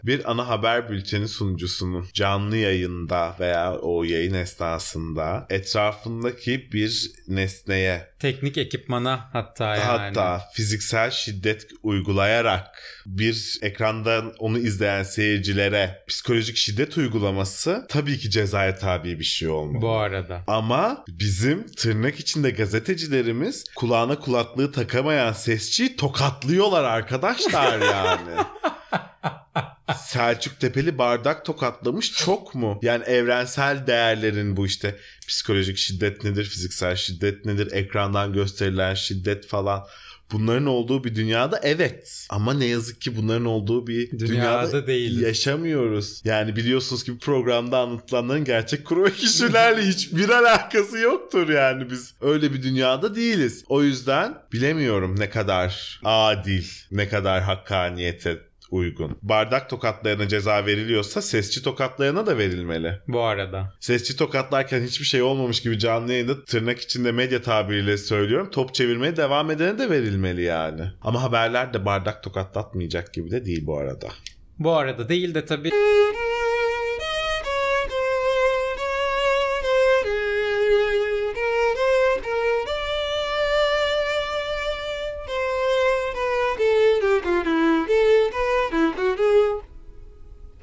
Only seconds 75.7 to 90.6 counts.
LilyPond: \new Staff \with { instrumentName = "violin" } { \time 4/4 \tempo 4 = 138 gis'4 ais'2 dis''4 | cis''4 c''2 cis''4~ | cis''4 c''4 gis'2~ | gis'4 ais'4 c''4 ais'4 |
d''1~ | d''2 c''2 | b'4 a'4 g'8 f'8 e'4 | a'4 b'4 e'8 fis'8 gis'4 | }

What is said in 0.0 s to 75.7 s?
bir ana haber bülteni sunucusunun canlı yayında veya o yayın esnasında etrafındaki bir nesneye Teknik ekipmana hatta yani. hatta fiziksel şiddet uygulayarak bir ekrandan onu izleyen seyircilere psikolojik şiddet uygulaması tabii ki cezaya tabi bir şey olmalı. Bu arada. Ama bizim tırnak içinde gazetecilerimiz kulağına kulaklığı takamayan sesçiyi tokatlıyorlar arkadaşlar yani. Selçuk Tepeli bardak tokatlamış çok mu? Yani evrensel değerlerin bu işte psikolojik şiddet nedir, fiziksel şiddet nedir, ekrandan gösterilen şiddet falan. Bunların olduğu bir dünyada evet. Ama ne yazık ki bunların olduğu bir Dünyada dünyada, değiliz. yaşamıyoruz. Yani biliyorsunuz ki programda anlatılanların gerçek kuru kişilerle hiçbir alakası yoktur yani biz. Öyle bir dünyada değiliz. O yüzden bilemiyorum ne kadar adil, ne kadar hakkaniyete uygun. Bardak tokatlayana ceza veriliyorsa sesçi tokatlayana da verilmeli. Bu arada. Sesçi tokatlarken hiçbir şey olmamış gibi canlı yayında tırnak içinde medya tabiriyle söylüyorum. Top çevirmeye devam edene de verilmeli yani. Ama haberler de bardak tokatlatmayacak gibi de değil bu arada. Bu arada değil de tabii